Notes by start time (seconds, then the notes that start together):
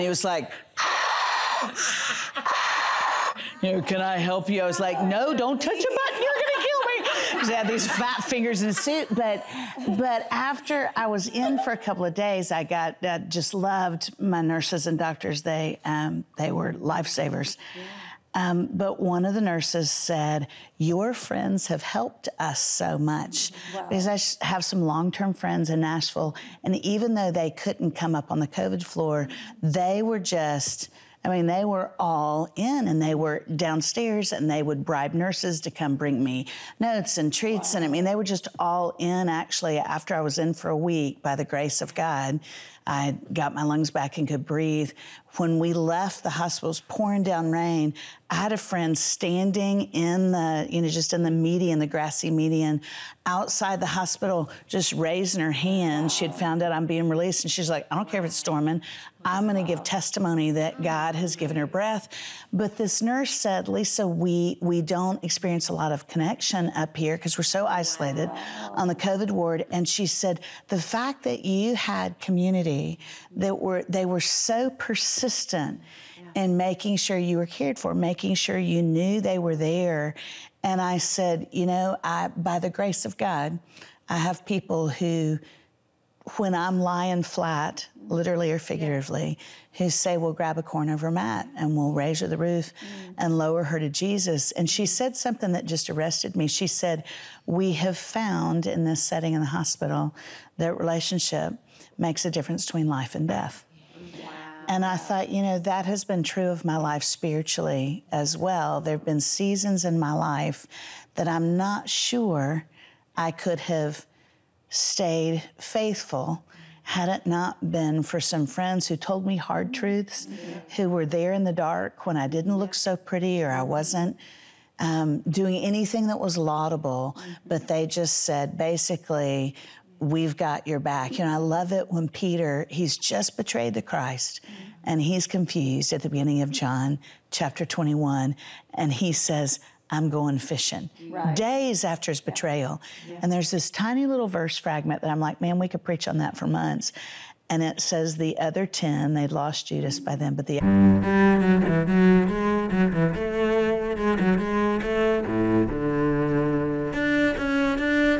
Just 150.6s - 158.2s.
150.61 G2
151.02 G3
151.40 F#3
151.67 E3
151.86 F#3
152.27 G#3
152.71 F#3
152.92 E3
153.14 A3
153.96 G#3
154.19 F#3
154.38 G#3
154.82 A3
155.26 A2
155.69 D3
156.93 D4
157.37 C#4
157.78 D4